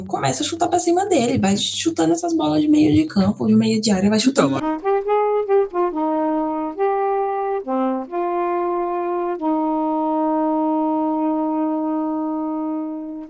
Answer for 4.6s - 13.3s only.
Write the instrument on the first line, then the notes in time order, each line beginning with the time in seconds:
saxophone
4.60 D#4
4.82 G4
5.04 G#4
5.45 G4
5.70 F4
5.91 D#4
6.75 G4
7.63 C4
8.07 F4
9.37 D#4